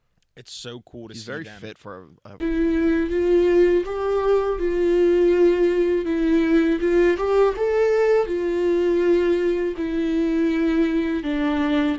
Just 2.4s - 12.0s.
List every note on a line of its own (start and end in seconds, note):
2.40 3.10 E4
3.10 3.84 F4
3.85 4.59 G4
4.59 6.05 F4
6.05 6.79 E4
6.80 7.17 F4
7.17 7.54 G4
7.56 8.26 A4
8.26 9.74 F4
9.77 11.23 E4
11.23 11.97 D4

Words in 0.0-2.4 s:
It's so cool to He's see very them fit for a uh,